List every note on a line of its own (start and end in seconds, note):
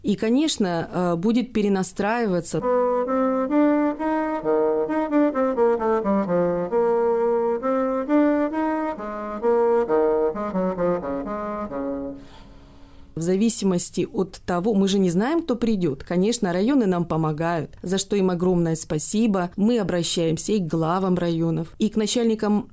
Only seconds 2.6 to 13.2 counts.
2.60 3.05 B3
3.05 3.48 C4
3.48 3.94 D4
3.98 4.42 D#4
4.42 4.87 D#3
4.87 5.10 D#4
5.10 5.32 D4
5.33 5.55 C4
5.55 5.78 A#3
5.78 6.01 A3
6.03 6.26 G3
6.26 6.69 F3
6.69 7.60 A#3
7.60 8.06 C4
8.06 8.51 D4
8.51 8.96 D#4
8.97 9.41 G#3
9.41 9.86 A#3
9.86 10.32 D#3
10.34 10.52 G#3
10.52 10.75 F#3
10.76 10.99 F3
11.01 11.23 C#3
11.24 11.68 G#3
11.68 12.14 C#3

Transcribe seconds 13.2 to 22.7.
в зависимости от того, мы же не знаем, кто придет. Конечно, районы нам помогают, за что им огромное спасибо. Мы обращаемся и к главам районов, и к начальникам